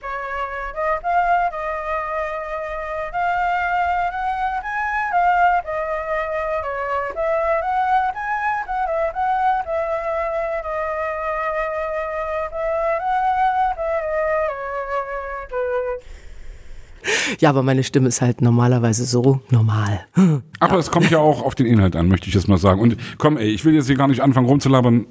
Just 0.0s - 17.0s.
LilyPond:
\new Staff \with { instrumentName = "flute" } { \time 4/4 \tempo 4 = 120 cis''4. dis''8 f''4 dis''4~ | dis''2~ dis''16 f''4.~ f''16~ | f''16 fis''4 gis''4 f''4 dis''8.~ | dis''4~ dis''16 cis''4 e''4 fis''8.~ |
fis''16 gis''4 fis''8 e''8 fis''4 e''8.~ | e''4~ e''16 dis''2~ dis''8.~ | dis''4 e''4 fis''4. e''8 | dis''4 cis''2 b'4 | }